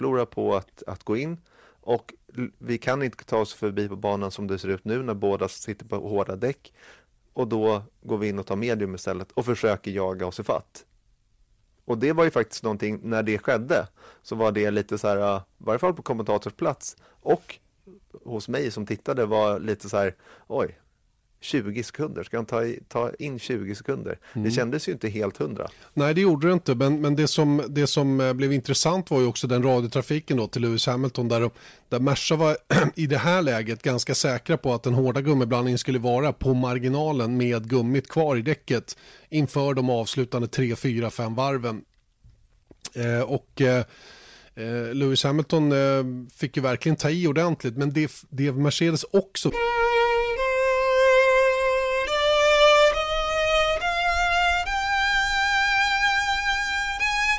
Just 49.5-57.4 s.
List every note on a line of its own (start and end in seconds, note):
49.52 50.36 A#4
50.36 52.07 C5
52.07 52.92 D5
52.93 53.79 D#5
53.81 54.65 F5
54.65 56.99 G5
56.99 57.38 G#5